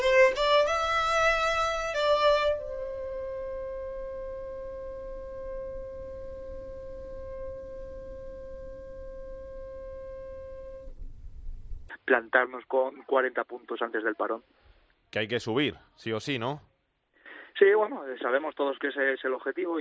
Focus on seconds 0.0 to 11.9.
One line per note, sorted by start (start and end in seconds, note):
0.00 0.32 C5
0.36 0.66 D5
0.66 1.94 E5
1.94 2.58 D5
2.58 10.87 C5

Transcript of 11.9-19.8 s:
plantarnos con 40 puntos antes del parón. Que hay que subir, sí o sí, ¿no? Sí, bueno, sabemos todos que ese es el objetivo.